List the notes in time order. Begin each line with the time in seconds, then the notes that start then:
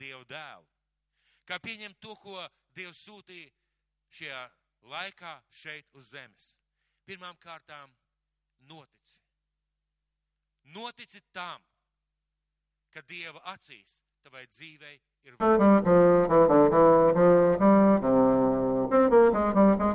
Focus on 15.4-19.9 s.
15.40 A3
15.58 G3
15.84 F3
16.28 E3
16.48 D3
16.70 E3
17.14 F3
17.59 G3
18.00 C3
18.90 C4
19.10 A#3
19.32 G#3
19.54 G3
19.78 G#3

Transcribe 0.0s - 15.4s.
Dievu dēlu? Kā pieņemt to, ko Dievs sūtīja šajā laikā šeit uz zemes? Pirmām kārtām notici. Notici tam, ka Dieva acīs tavai dzīvei ir